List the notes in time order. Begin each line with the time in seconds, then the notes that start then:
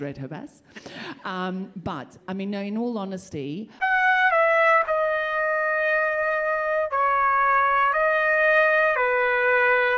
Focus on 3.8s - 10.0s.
3.80 F#5
4.31 E5
4.87 D#5
6.90 C#5
7.93 D#5
8.96 B4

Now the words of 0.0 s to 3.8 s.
Red Havas. Um, but, I mean, no, in all honesty,